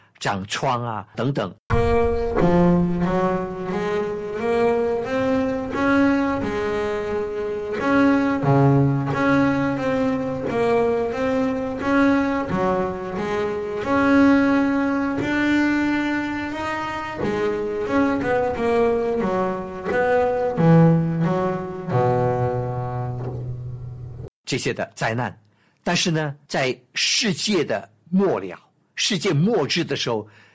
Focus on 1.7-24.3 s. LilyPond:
\new Staff \with { instrumentName = "double bass" } { \time 4/4 \tempo 4 = 89 ais4 f4 fis4 gis4 | ais4 c'4 cis'4 gis4~ | gis4 cis'4 cis4 cis'4 | c'4 ais4 c'4 cis'4 |
fis4 gis4 cis'2 | d'2 dis'4 gis4 | cis'8 b8 ais4 fis4 b4 | e4 fis4 b,2 | }